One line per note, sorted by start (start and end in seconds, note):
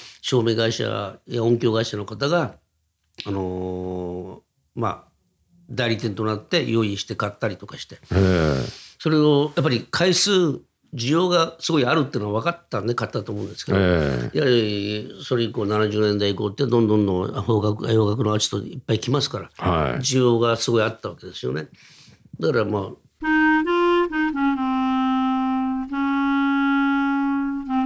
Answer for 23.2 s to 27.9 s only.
23.22 23.64 D#4
23.64 24.08 F4
24.09 24.31 D#4
24.33 24.55 C#4
24.55 25.88 C4
25.89 27.66 C#4
27.66 27.85 C4